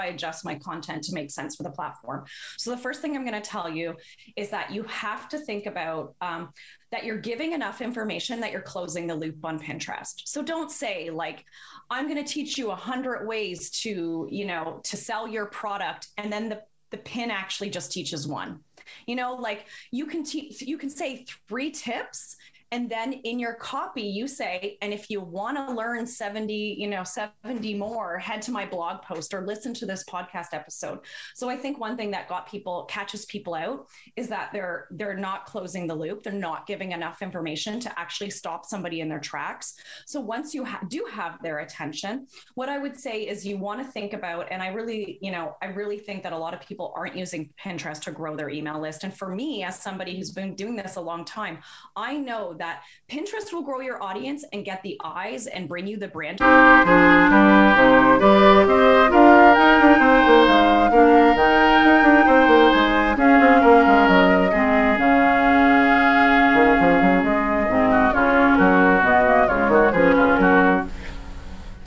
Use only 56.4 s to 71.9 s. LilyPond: <<
  \new Staff \with { instrumentName = "flute" } { \time 4/4 \tempo 4 = 133 c''2 b'4 c''4 | d''4 dis''4 f''4 g''4~ | g''4 f''2 g''4~ | g''2 gis''4 f''4~ |
f''4 dis''2 f''4~ | f''1 | dis''2 cis''4 ais'4 | dis''4 cis''4 b'4 ais'4 | }
  \new Staff \with { instrumentName = "oboe" } { \time 4/4 g'4 gis'4 g'2 | b'4 c''4 ais'2 | c''2 ais'2~ | ais'4 c''2 gis'4 |
ais'2 gis'2~ | gis'1~ | gis'4. fis'8 f'4 fis'4~ | fis'4 f'8 fis'8 gis'8 f'8 fis'4 | }
  \new Staff \with { instrumentName = "clarinet" } { \time 4/4 dis'4 d'2 dis'4 | g'2 f'4 dis'4~ | dis'2 d'4 dis'4~ | dis'2. cis'4~ |
cis'2 c'4 cis'4~ | cis'1~ | cis'4 c'4 cis'2 | b8 ais8 gis4 cis'2 | }
  \new Staff \with { instrumentName = "bassoon" } { \time 4/4 c'4 f4 g4 c4 | g4 c'4 d'4 dis'8 d'8 | c'8 ais8 gis4 ais4 dis4 | dis'8 d'8 c'8 ais8 gis4 cis'8 c'8 |
ais8 gis8 fis4 gis4 cis4~ | cis2~ cis8 dis8 f8 fis8 | gis4 gis,4 cis4 fis4 | b,4 cis8 dis8 f8 cis8 fis4 | }
>>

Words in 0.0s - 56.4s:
I adjust my content to make sense for the platform? So, the first thing I'm going to tell you is that you have to think about um, that you're giving enough information that you're closing the loop on Pinterest. So, don't say, like, I'm going to teach you a hundred ways to, you know, to sell your product. And then the, the pin actually just teaches one. You know, like you can teach, you can say three tips and then in your copy you say and if you want to learn 70 you know 70 more head to my blog post or listen to this podcast episode. So i think one thing that got people catches people out is that they're they're not closing the loop. They're not giving enough information to actually stop somebody in their tracks. So once you ha- do have their attention what i would say is you want to think about and i really you know i really think that a lot of people aren't using pinterest to grow their email list. And for me as somebody who's been doing this a long time i know that Pinterest will grow your audience and get the eyes and bring you the brand